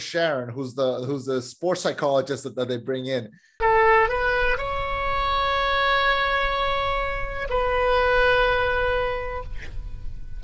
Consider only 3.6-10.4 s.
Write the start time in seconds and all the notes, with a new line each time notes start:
3.60 A4
4.08 B4
4.57 C#5
7.49 B4